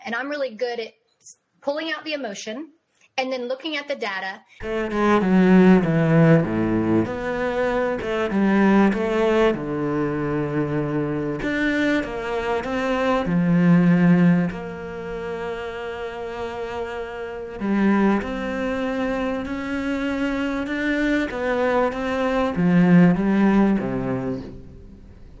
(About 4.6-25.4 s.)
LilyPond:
\new Staff \with { instrumentName = "cello" } { \time 4/4 \tempo 4 = 97 a8 gis8 fis4 e4 a,4 | b4. a8 g4 a4 | d2. d'4 | ais4 c'4 f2 |
ais1~ | ais4 g4 c'2 | cis'2 d'4 b4 | c'4 f4 g4 c4 | }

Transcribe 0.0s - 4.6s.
And i'm really good at pulling out the emotion and then looking at the data.